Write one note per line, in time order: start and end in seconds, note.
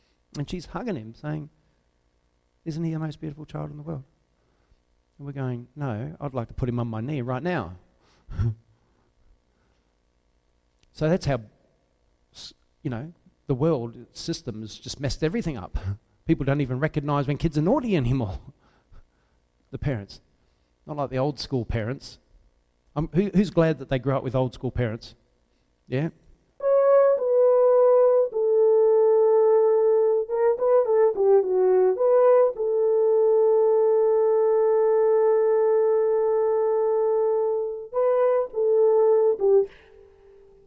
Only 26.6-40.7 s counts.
26.60 27.17 C#5
27.17 28.31 B4
28.32 30.28 A4
30.28 30.56 A#4
30.58 30.85 B4
30.85 31.13 A4
31.15 31.42 G4
31.42 31.96 F#4
31.96 32.53 B4
32.56 37.92 A4
37.92 38.48 B4
38.53 39.38 A4
39.38 39.67 G4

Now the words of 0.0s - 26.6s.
And she's hugging him, saying, Isn't he the most beautiful child in the world? And we're going, No, I'd like to put him on my knee right now. so that's how, you know, the world system has just messed everything up. People don't even recognize when kids are naughty anymore. the parents. Not like the old school parents. Um, who, who's glad that they grew up with old school parents? Yeah?